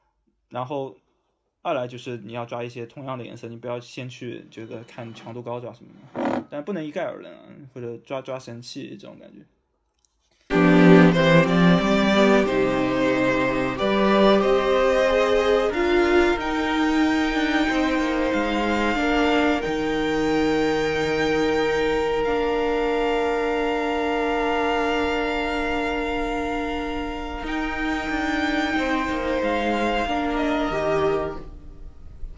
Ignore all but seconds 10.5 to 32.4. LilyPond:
<<
  \new Staff \with { instrumentName = "violin" } { \time 4/4 \tempo 4 = 92 g'4 c''8 d''4. c''4~ | c''4 d''4 dis''2 | f''4 g''2. | f''2 g''2~ |
g''2 f''2~ | f''1~ | f''2 g''2~ | g''4 f''4. dis''4. | }
  \new Staff \with { instrumentName = "violin" } { \time 4/4 d'4 g'2.~ | g'4 b'4 c''2 | ais'2. c''4~ | c''4 ais'2.~ |
ais'1~ | ais'1~ | ais'1 | c''2 ais'2 | }
  \new Staff \with { instrumentName = "viola" } { \time 4/4 b4 c'4. b8 dis'4~ | dis'4 g'2 gis'4 | f'4 dis'2.~ | dis'4 d'4 dis'2~ |
dis'2 d'2~ | d'1~ | d'2 dis'2~ | dis'2 d'4 g'4 | }
  \new Staff \with { instrumentName = "cello" } { \time 4/4 f4 e8 f8 g4 c4~ | c4 g4 c'2 | d'4 dis'4. d'8 c'8 ais8 | gis4 ais4 dis2~ |
dis2 ais2~ | ais1~ | ais2 dis'4 d'4 | c'8 ais8 gis4 ais4 dis4 | }
>>